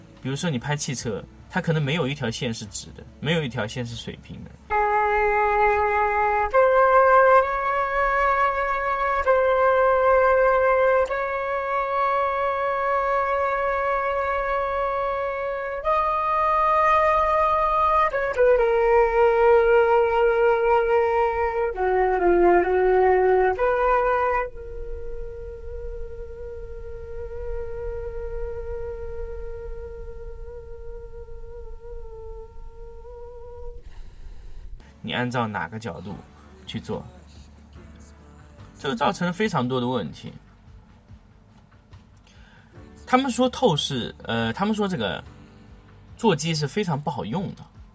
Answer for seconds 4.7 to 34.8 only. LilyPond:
\new Staff \with { instrumentName = "flute" } { \time 4/4 \tempo 4 = 66 gis'2 c''4 cis''4~ | cis''4 c''2 cis''4~ | cis''1~ | cis''16 dis''2~ dis''8 cis''16 b'16 ais'8.~ |
ais'2~ ais'8. fis'8 f'8 fis'16~ | fis'8. b'4 ais'2~ ais'16~ | ais'1~ | ais'1 | }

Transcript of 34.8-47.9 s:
你按照哪个角度去做，这个造成了非常多的问题。他们说透视，呃，他们说这个座机是非常不好用的。